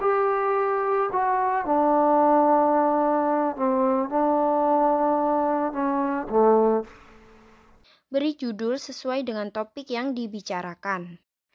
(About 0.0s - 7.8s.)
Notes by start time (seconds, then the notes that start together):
0.00 G4
1.12 F#4
1.65 D4
3.56 C4
4.09 D4
5.72 C#4
6.29 A3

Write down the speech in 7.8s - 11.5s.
Beri judul sesuai dengan topik yang dibicarakan.